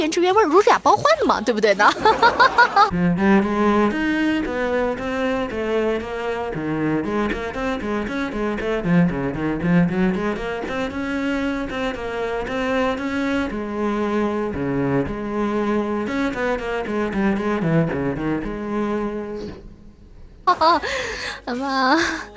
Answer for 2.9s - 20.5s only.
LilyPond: \new Staff \with { instrumentName = "cello" } { \time 4/4 \tempo 4 = 116 f8 g8 gis4 dis'4 b4 | c'4 a4 ais4 dis4 | gis8 ais8 c'8 gis8 cis'8 gis8 a8 f8 | cis8 dis8 f8 fis8 gis8 ais8 c'8 cis'8~ |
cis'4 c'8 ais4 c'4 cis'8~ | cis'8 gis2 cis4 gis8~ | gis4. cis'8 b8 ais8 gis8 g8 | gis8 e8 cis8 dis8 gis2 | }